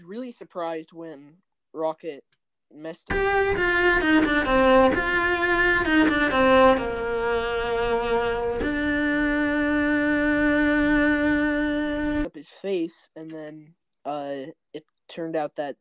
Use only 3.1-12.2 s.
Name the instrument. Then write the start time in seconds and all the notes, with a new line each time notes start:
cello
3.10 G4
3.56 F4
4.01 D#4
4.25 D4
4.45 C4
4.94 F4
5.85 D#4
6.09 D4
6.31 C4
6.77 A#3
8.62 D4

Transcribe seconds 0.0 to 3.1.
really surprised when Rocket messed